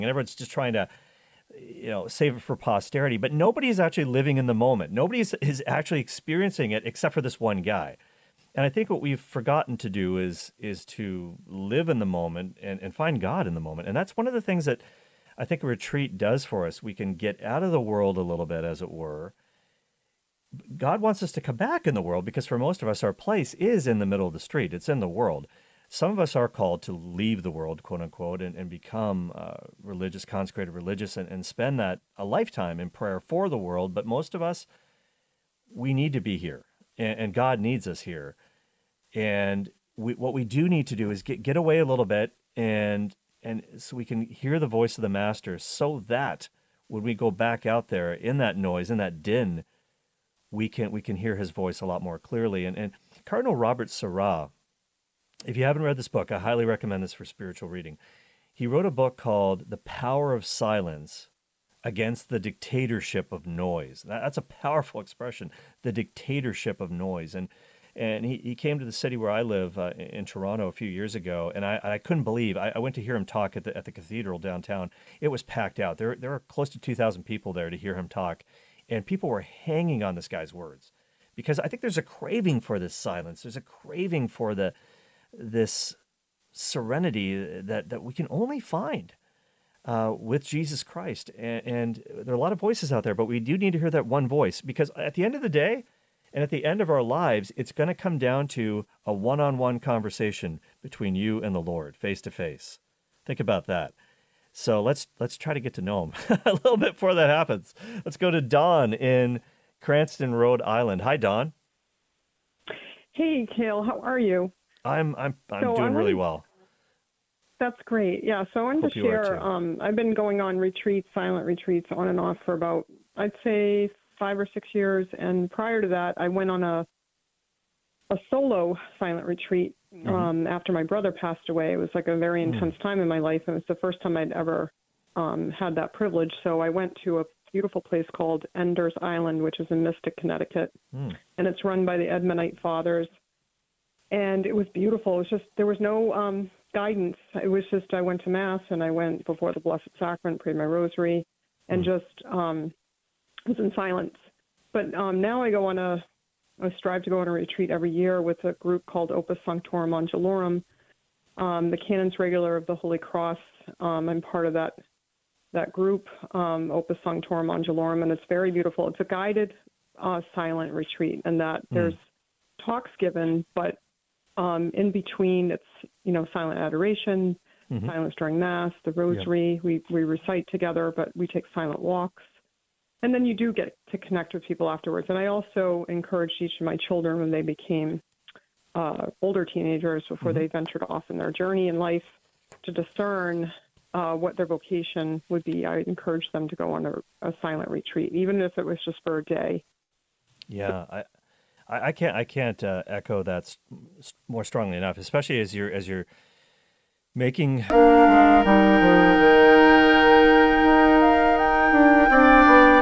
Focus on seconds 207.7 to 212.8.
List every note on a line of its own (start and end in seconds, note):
207.70 208.07 A#3
207.70 208.44 D4
207.70 212.09 A#4
207.70 208.43 F5
208.07 208.44 G#3
208.44 208.80 G3
208.44 212.09 D#4
208.44 211.00 G5
208.80 209.17 F3
209.18 210.63 D#3
210.63 211.72 D#4
211.00 211.37 F5
211.37 212.82 G5
211.72 212.08 D4
212.08 212.45 C4
212.08 212.82 D4
212.08 212.82 D5
212.46 212.82 B3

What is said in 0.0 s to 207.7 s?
and everyone's just trying to, you know, save it for posterity. But nobody is actually living in the moment. Nobody is actually experiencing it except for this one guy. And I think what we've forgotten to do is is to live in the moment and, and find God in the moment. And that's one of the things that I think a retreat does for us. We can get out of the world a little bit, as it were. God wants us to come back in the world because for most of us, our place is in the middle of the street. It's in the world. Some of us are called to leave the world, quote unquote, and, and become uh, religious, consecrated religious, and, and spend that a lifetime in prayer for the world. But most of us, we need to be here, and, and God needs us here. And we, what we do need to do is get, get away a little bit, and and so we can hear the voice of the Master, so that when we go back out there in that noise, in that din, we can we can hear His voice a lot more clearly. And, and Cardinal Robert Sarah, if you haven't read this book, I highly recommend this for spiritual reading. He wrote a book called The Power of Silence Against the Dictatorship of Noise. That's a powerful expression, the dictatorship of noise. And and he, he came to the city where I live uh, in Toronto a few years ago, and I, I couldn't believe I, I went to hear him talk at the at the cathedral downtown. It was packed out. There there were close to two thousand people there to hear him talk, and people were hanging on this guy's words because I think there's a craving for this silence. There's a craving for the this serenity that that we can only find uh, with Jesus Christ. And, and there are a lot of voices out there, but we do need to hear that one voice because at the end of the day, and at the end of our lives, it's going to come down to a one-on-one conversation between you and the Lord, face to face. Think about that. So let's let's try to get to know him a little bit before that happens. Let's go to Don in Cranston, Rhode Island. Hi, Don. Hey, Cale, how are you? I'm I'm I'm So doing really well. That's great. Yeah. So I wanted Hope to share. Um, I've been going on retreats, silent retreats, on and off for about, I'd say, five or six years. And prior to that, I went on a a solo silent retreat um, after my brother passed away. It was like a very intense time in my life. And it was the first time I'd ever um, had that privilege. So I went to a beautiful place called Enders Island, which is in Mystic, Connecticut, and it's run by the Edmundite Fathers. And it was beautiful. It was just there was no um, guidance. It was just I went to mass and I went before the Blessed Sacrament, prayed my rosary, and just um, was in silence. But um, now I go on a I strive to go on a retreat every year with a group called Opus Sanctorum Angelorum, um, the Canons Regular of the Holy Cross. Um, I'm part of that that group, um, Opus Sanctorum Angelorum, and it's very beautiful. It's a guided uh, silent retreat, and that there's talks given, but um, in between, it's you know silent adoration, Mhm. silence during mass, the rosary. We we recite together, but we take silent walks. And then you do get to connect with people afterwards. And I also encouraged each of my children when they became uh, older teenagers before they ventured off in their journey in life to discern uh, what their vocation would be. I encouraged them to go on a, a silent retreat, even if it was just for a day. Yeah, I, I, I can't, I can't uh, echo that s- s- more strongly enough. Especially as you're, as you're making